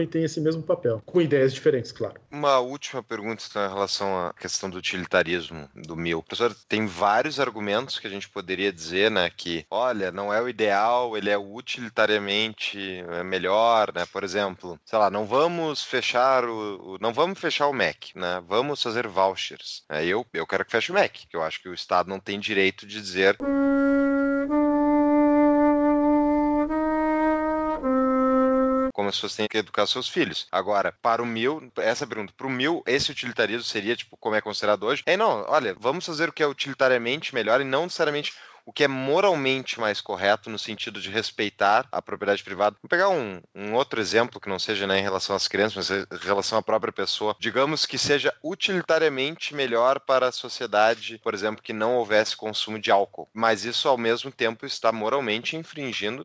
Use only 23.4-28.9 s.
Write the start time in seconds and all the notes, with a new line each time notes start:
23.40 C#4
24.48 D4
26.67 D#4
27.81 C4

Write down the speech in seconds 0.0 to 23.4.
tem esse mesmo papel, com ideias diferentes, claro. Uma última pergunta em relação à questão do utilitarismo do Mill. Professor, tem vários argumentos que a gente poderia dizer, né, que, olha, não é o ideal, ele é utilitariamente é melhor, né? Por exemplo, sei lá, não vamos vamos fechar o, o, não vamos fechar o MEC, né? Vamos fazer vouchers. É, eu, eu quero que feche o MEC, que eu acho que o Estado não tem direito de dizer